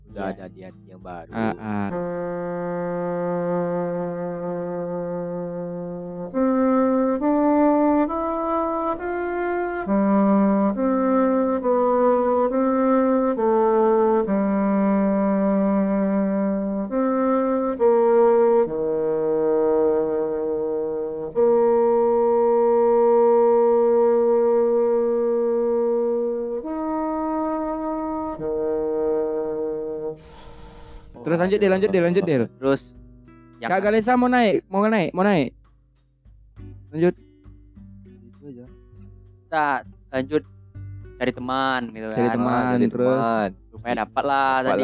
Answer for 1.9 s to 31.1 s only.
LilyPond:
\new Staff \with { instrumentName = "bassoon" } { \time 4/4 \tempo 4 = 68 f1~ | f4 c'4 d'4 e'4 | f'4 g4 c'4 b4 | c'4 a4 g2~ |
g4 c'4 ais4 dis4~ | dis2 ais2~ | ais1 | dis'2 dis2 | }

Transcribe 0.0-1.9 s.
udah Iya. ada di hati yang baru Ah, ah.